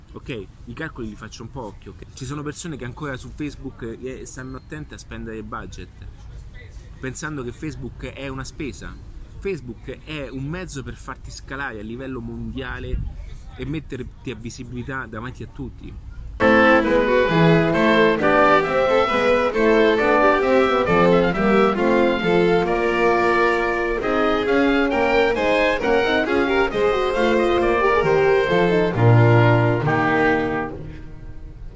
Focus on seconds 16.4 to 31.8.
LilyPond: <<
  \new Staff \with { instrumentName = "oboe" } { \time 4/4 \tempo 4 = 134 a'4 b'2 c''4 | d''4 e''2 c''4 | d''4 e''4 d''8 e''16 f''16 e''4 | f''2 d''2~ |
d''4 dis''4 f''4 g''4 | gis''4 fis''4 f''4 dis''4 | f''8 dis''8 d''4 c''2 | ais'2 g'2 | }
  \new Staff \with { instrumentName = "violin" } { \time 4/4 e'4. fis'8 gis'4 a'4 | g'4. a'8 b'4 a'4~ | a'8 g'4. a'4 g'4 | f'4 a'4 ais'2~ |
ais'4 gis'2 ais'4 | c''4 ais'4 gis'8 ais'8 c''4~ | c''4. ais'4. a'4 | f'2 dis'2 | }
  \new Staff \with { instrumentName = "horn" } { \time 4/4 c'4 b4 e'2 | d'4 c'4 b4 e'4 | d'4 c'8 b8 c'4 ais4 | c'4 f'2.~ |
f'4 dis'4 cis'2 | dis'4 cis'8 dis'8 f'8 g'8 gis'8 fis'8 | f'4. g'16 gis'16 g'4 f'8 dis'8 | d'2 ais2 | }
  \new Staff \with { instrumentName = "double bass" } { \time 4/4 a4 gis4 e4 a4 | b4 c'4 gis4 a4 | b4 c'4 f4 g4 | a4 f4 ais2~ |
ais4 c'4 cis'4 ais4 | gis4 ais8 c'8 cis'4 gis4 | a4 ais4 dis4 f4 | ais,2 dis2 | }
>>